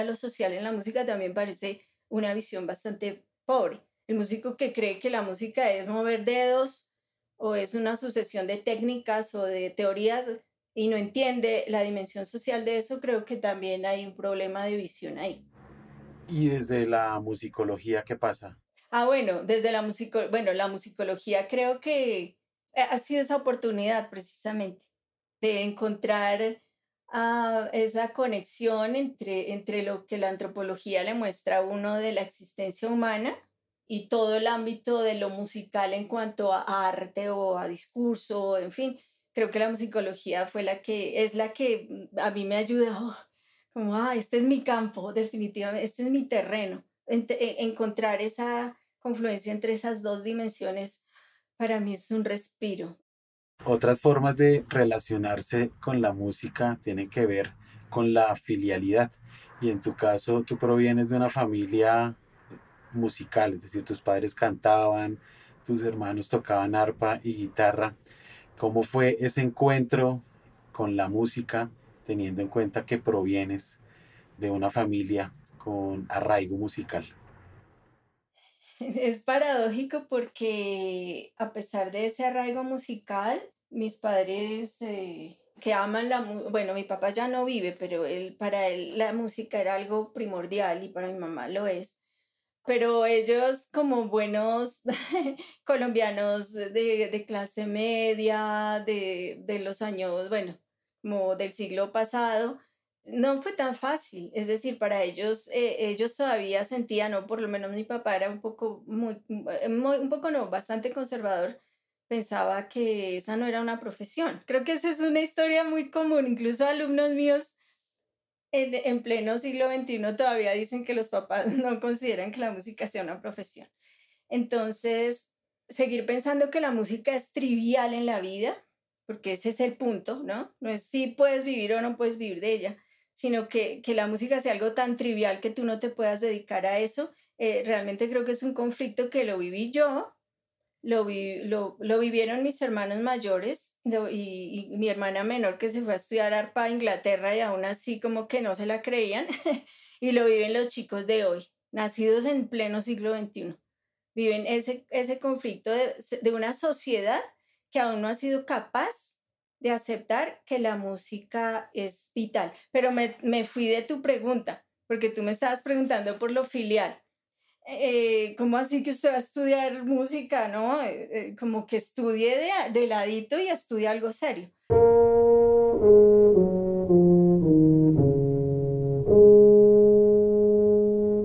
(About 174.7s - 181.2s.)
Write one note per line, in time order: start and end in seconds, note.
174.70 175.78 A#3
175.80 176.34 G#3
176.34 176.88 F#3
176.88 177.41 F3
177.41 177.95 D#3
177.96 179.05 C#3
179.09 181.25 G#3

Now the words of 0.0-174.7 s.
lo social en la música, también parece una visión bastante pobre. El músico que cree que la música es mover dedos o es una sucesión de técnicas o de teorías y no entiende la dimensión social de eso, creo que también hay un problema de visión ahí. ¿Y desde la musicología qué pasa? Ah, bueno, desde la musico bueno, la musicología creo que ha sido esa oportunidad precisamente de encontrar a esa conexión entre, entre lo que la antropología le muestra a uno de la existencia humana y todo el ámbito de lo musical en cuanto a arte o a discurso, en fin, creo que la musicología fue la que es la que a mí me ha ayudado, como, ah, este es mi campo, definitivamente, este es mi terreno. E, encontrar esa confluencia entre esas dos dimensiones para mí es un respiro. Otras formas de relacionarse con la música tienen que ver con la filialidad. Y en tu caso, tú provienes de una familia musical, es decir, tus padres cantaban, tus hermanos tocaban arpa y guitarra. ¿Cómo fue ese encuentro con la música, teniendo en cuenta que provienes de una familia con arraigo musical? Es paradójico porque a pesar de ese arraigo musical, mis padres eh, que aman la música, bueno, mi papá ya no vive, pero él, para él la música era algo primordial y para mi mamá lo es. pero ellos como buenos colombianos de, clase media, de, de, los años, bueno, como del siglo pasado, no fue tan fácil. Es decir, para ellos, eh, ellos todavía sentían, o por lo menos mi papá era un poco, muy, muy, un poco no, bastante conservador, pensaba que esa no era una profesión. Creo que esa es una historia muy común, incluso alumnos míos en, pleno siglo XXI todavía dicen que los papás no consideran que la música sea una profesión. Entonces, seguir pensando que la música es trivial en la vida, porque ese es el punto, ¿no? No es si puedes vivir o no puedes vivir de ella, sino que, que la música sea algo tan trivial que tú no te puedas dedicar a eso. Eh, realmente creo que es un conflicto que lo viví yo lo, lo, vivieron mis hermanos mayores y, mi hermana menor que se fue a estudiar arpa a Inglaterra y aún así como que no se la creían. y lo viven los chicos de hoy, nacidos en pleno siglo XXI. Viven ese, ese conflicto de, de una sociedad que aún no ha sido capaz de aceptar que la música es vital. Pero me, me fui de tu pregunta, porque tú me estabas preguntando por lo filial. Eh, ¿cómo así que usted va a estudiar música, no? Eh, eh, como que estudie de, ladito y estudie algo serio.